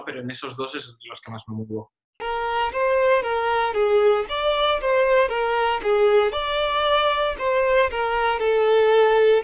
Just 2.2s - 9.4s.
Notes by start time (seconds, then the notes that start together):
2.20 A#4
2.72 C5
3.22 A#4
3.73 G#4
4.29 D5
4.81 C5
5.28 A#4
5.83 G#4
6.31 D5
7.38 C5
7.90 A#4
8.39 A4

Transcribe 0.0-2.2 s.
Pero en esos dos es los que más me muevo.